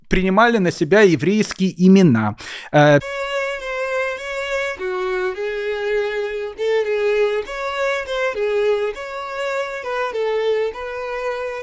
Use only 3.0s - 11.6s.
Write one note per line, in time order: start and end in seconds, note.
3.01 3.60 C#5
3.60 4.18 C5
4.18 4.77 C#5
4.78 5.34 F#4
5.34 6.53 G#4
6.57 6.84 A4
6.84 7.43 G#4
7.46 8.05 C#5
8.06 8.34 C5
8.34 8.93 G#4
8.94 9.83 C#5
9.83 10.12 B4
10.12 10.72 A4
10.73 11.62 B4